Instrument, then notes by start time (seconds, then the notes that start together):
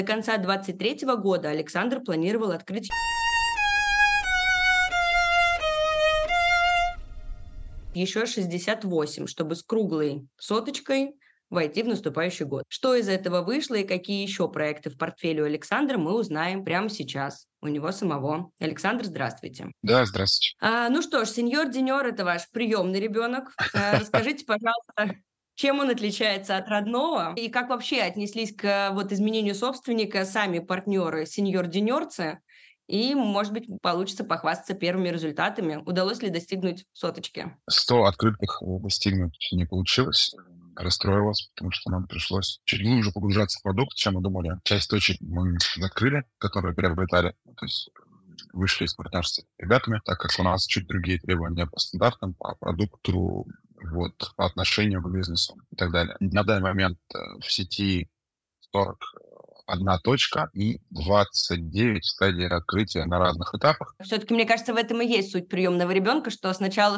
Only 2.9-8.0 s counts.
violin
2.90 A#5
3.56 G#5
4.23 F#5
4.90 F5
5.60 D#5
6.27 F5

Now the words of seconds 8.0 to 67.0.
еще 68, чтобы с круглой соточкой войти в наступающий год. Что из этого вышло и какие еще проекты в портфеле у Александра, мы узнаем прямо сейчас у него самого. Александр, здравствуйте. Да, здравствуйте. А, ну что ж, сеньор Денер– это ваш приемный ребенок. А, расскажите, пожалуйста, чем он отличается от родного? И как вообще отнеслись к вот изменению собственника сами партнеры сеньор-денерцы? И, может быть, получится похвастаться первыми результатами. Удалось ли достигнуть соточки? Сто открытых достигнуть не получилось расстроилась, потому что нам пришлось чуть глубже погружаться в продукт, чем мы думали. Часть точек мы закрыли, которые приобретали, то есть вышли из партнерства с ребятами, так как у нас чуть другие требования по стандартам, по продукту, вот, по отношению к бизнесу и так далее. На данный момент э, в сети 40 одна точка и 29 стадий открытия на разных этапах. Все-таки, мне кажется, в этом и есть суть приемного ребенка, что сначала